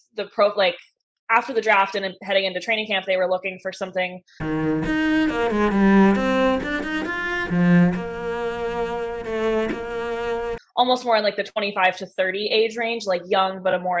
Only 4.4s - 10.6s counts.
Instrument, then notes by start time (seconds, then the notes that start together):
cello
4.40 D#3
4.85 D#4
5.29 A#3
5.50 G#3
5.71 G3
6.15 C4
6.63 D4
6.83 D#4
7.05 F4
7.49 F3
7.94 A#3
9.25 A3
9.71 A#3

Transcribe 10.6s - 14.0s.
almost more in like the 25 to 30 age range, like young but a more